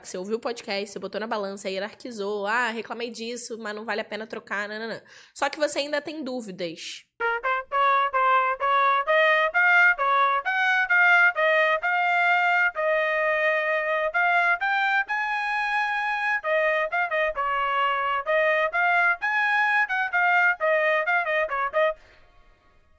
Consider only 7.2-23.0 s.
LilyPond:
\new Staff \with { instrumentName = "trumpet" } { \time 4/4 \tempo 4 = 130 ais'8 c''8 cis''4 c''4 cis''4 | dis''4 f''4 cis''4 fis''4 | f''4 dis''4 f''2 | dis''2. f''4 |
g''4 gis''2. | dis''4 f''8 dis''8 cis''2 | dis''4 f''4 gis''4. fis''8 | f''4 dis''4 f''8 dis''8 cis''8 dis''8 | }